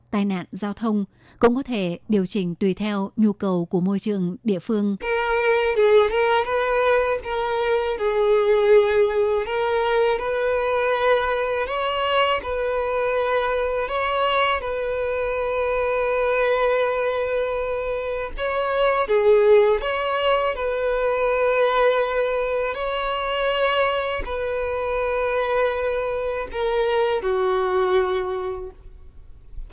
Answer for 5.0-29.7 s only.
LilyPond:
\new Staff \with { instrumentName = "violin" } { \time 4/4 \tempo 4 = 81 ais'4 gis'8 ais'8 b'4 ais'4 | gis'2 ais'4 b'4~ | b'4 cis''4 b'2 | cis''4 b'2.~ |
b'2 cis''4 gis'4 | cis''4 b'2. | cis''2 b'2~ | b'4 ais'4 fis'2 | }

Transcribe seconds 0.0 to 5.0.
tai nạn giao thông, cũng có thể điều chỉnh tùy theo nhu cầu của môi trường địa phương.